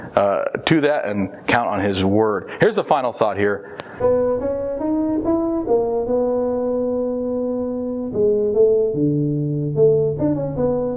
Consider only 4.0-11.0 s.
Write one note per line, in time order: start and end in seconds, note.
4.00 4.39 B3
4.39 4.79 C#4
4.79 5.20 D#4
5.24 5.65 E4
5.67 6.06 A#3
6.06 8.12 B3
8.13 8.54 G#3
8.54 8.93 A3
8.93 9.75 D3
9.75 10.16 A3
10.18 10.35 D4
10.35 10.55 C#4
10.56 10.97 B3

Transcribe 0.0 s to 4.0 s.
uh, to that and count on his word. Here's the final thought here.